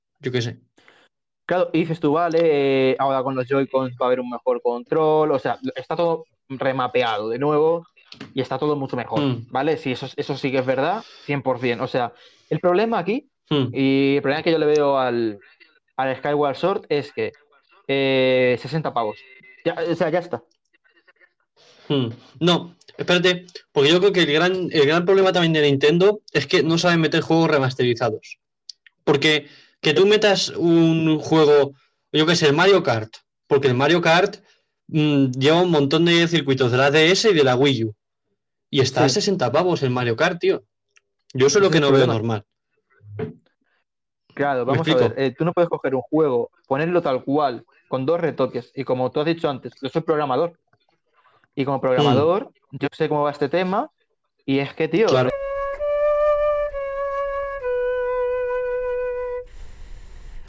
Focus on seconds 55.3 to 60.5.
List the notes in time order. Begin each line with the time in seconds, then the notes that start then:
55.30 C#5
55.78 D5
56.71 C#5
57.61 B4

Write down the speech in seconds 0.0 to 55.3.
yo qué sé Claro, y dices tú, vale, eh, ahora con los Joy-Cons va a haber un mejor control, o sea, está todo remapeado de nuevo y está todo mucho mejor, Mm. ¿vale? Sí, eso, eso sí que es verdad, 100%. O sea, el problema aquí, Hmm. y el problema que yo le veo al, al Skyward Sword es que eh, 60 pavos. Ya, o sea, ya está. Hmm. No, espérate, porque yo creo que el gran, el gran problema también de Nintendo es que no saben meter juegos remasterizados. Porque que tú metas un juego, yo que sé, el Mario Kart, porque el Mario Kart mm, lleva un montón de circuitos de la DS y de la Wii U. Y está a Sí. 60 pavos el Mario Kart, tío. Yo eso es lo que no veo normal. Claro, vamos a ver, eh, tú no puedes coger un juego, ponerlo tal cual, con dos retoques, y como tú has dicho antes, yo soy programador. Y como programador, yo sé cómo va este tema, y es que, tío, Claro.